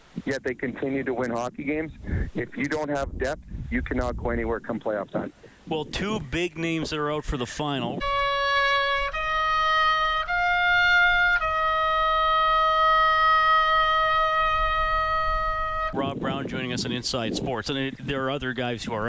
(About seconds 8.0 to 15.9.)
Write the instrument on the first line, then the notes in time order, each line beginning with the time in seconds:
oboe
8.00 C#5
9.13 D#5
10.26 F5
11.40 D#5